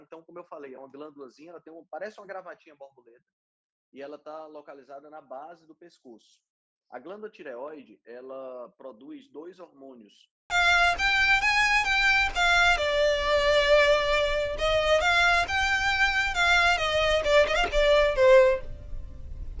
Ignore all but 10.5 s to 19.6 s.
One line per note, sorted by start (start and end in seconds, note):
10.50 10.95 F5
10.98 11.41 G5
11.41 11.84 G#5
11.84 12.29 G5
12.35 12.77 F5
12.77 14.56 D5
14.58 15.00 D#5
15.00 15.45 F5
15.47 16.34 G5
16.34 16.77 F5
16.77 17.22 D#5
17.24 17.46 D5
17.47 17.55 D#5
17.55 17.66 F5
17.72 18.15 D5
18.15 18.60 C5